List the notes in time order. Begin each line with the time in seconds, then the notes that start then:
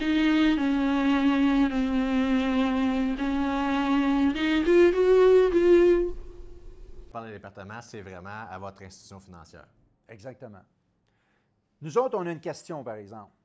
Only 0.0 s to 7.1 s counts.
0.00 D#4
0.57 C#4
1.70 C4
3.17 C#4
4.35 D#4
4.65 F4
4.92 F#4
5.51 F4